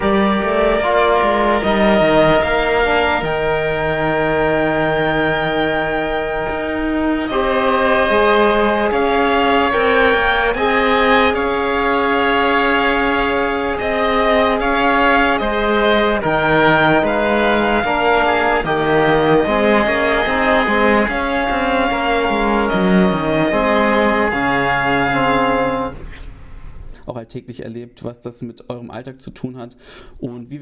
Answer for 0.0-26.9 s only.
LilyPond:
<<
  \new Staff \with { instrumentName = "violin" } { \time 4/4 \tempo 4 = 74 d''2 dis''4 f''4 | g''1~ | g''4 dis''2 f''4 | g''4 gis''4 f''2~ |
f''4 dis''4 f''4 dis''4 | g''4 f''2 dis''4~ | dis''2 f''2 | dis''2 f''2 | }
  \new Staff \with { instrumentName = "oboe" } { \time 4/4 ais'1~ | ais'1~ | ais'4 c''2 cis''4~ | cis''4 dis''4 cis''2~ |
cis''4 dis''4 cis''4 c''4 | ais'4 b'4 ais'8 gis'8 g'4 | gis'2. ais'4~ | ais'4 gis'2. | }
  \new Staff \with { instrumentName = "trombone" } { \time 4/4 g'4 f'4 dis'4. d'8 | dis'1~ | dis'4 g'4 gis'2 | ais'4 gis'2.~ |
gis'1 | dis'2 d'4 ais4 | c'8 cis'8 dis'8 c'8 cis'2~ | cis'4 c'4 cis'4 c'4 | }
  \new Staff \with { instrumentName = "cello" } { \time 4/4 g8 a8 ais8 gis8 g8 dis8 ais4 | dis1 | dis'4 c'4 gis4 cis'4 | c'8 ais8 c'4 cis'2~ |
cis'4 c'4 cis'4 gis4 | dis4 gis4 ais4 dis4 | gis8 ais8 c'8 gis8 cis'8 c'8 ais8 gis8 | fis8 dis8 gis4 cis2 | }
>>